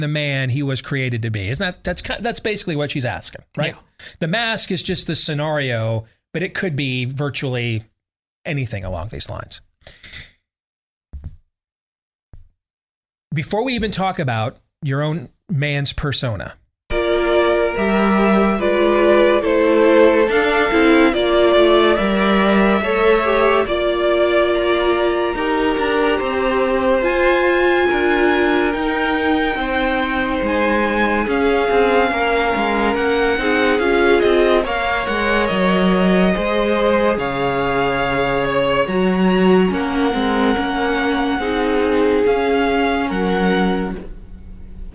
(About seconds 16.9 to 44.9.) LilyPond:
<<
  \new Staff \with { instrumentName = "violin" } { \time 4/4 \tempo 4 = 71 d''4 e''4 d''4 c''4 | f''4 d''4 e''2 | d''4 ais''2. | gis''2 g''2 |
gis''4 f''2 fis''4 | f''8 dis''8 f''8 fis''8 dis''2 | f''4. cis''8 ais''4 fis''4~ | fis''2 f''4 fis''4 | }
  \new Staff \with { instrumentName = "violin" } { \time 4/4 ais'2 b'4 a'4~ | a'4 d''2 cis''4 | d''2 ais'4 c''4~ | c''4 ais'2 c''4~ |
c''4 gis'4 ais'4. gis'8~ | gis'4 cis''2 c''4 | cis''2. ais'4~ | ais'4 gis'2 ais'4 | }
  \new Staff \with { instrumentName = "viola" } { \time 4/4 f'4 g'4 f'4 e'4 | d'8 e'8 f'4 ais'4 a'8 g'8 | f'2 g'2 | f'2 dis'2~ |
dis'4 cis'2~ cis'8 dis'8 | f'4 ais'2 gis'4~ | gis'2 fis'4 cis'8 c'8 | cis'4 dis'4 cis'2 | }
  \new Staff \with { instrumentName = "cello" } { \time 4/4 ais4 g4 gis4 a4 | d'8 c'8 ais8 a8 g4 a4 | ais2 dis'8 d'8 c'4 | f'4 d'4 dis'4 c'4 |
gis4 cis'8 c'8 ais8 gis8 ais8 c'8 | cis'8 c'8 ais8 gis8 fis4 gis4 | cis2 fis4 ais8 gis8 | ais4 c'4 cis'4 fis4 | }
>>